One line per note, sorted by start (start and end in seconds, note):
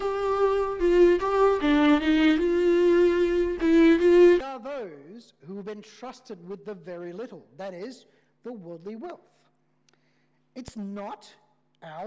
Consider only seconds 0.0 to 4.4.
0.00 0.79 G4
0.79 1.19 F4
1.20 1.60 G4
1.61 2.01 D4
2.01 2.37 D#4
2.37 3.57 F4
3.60 3.99 E4
3.99 4.39 F4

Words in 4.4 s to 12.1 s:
are those who have been trusted with the very little, that is, the worldly wealth. It's not our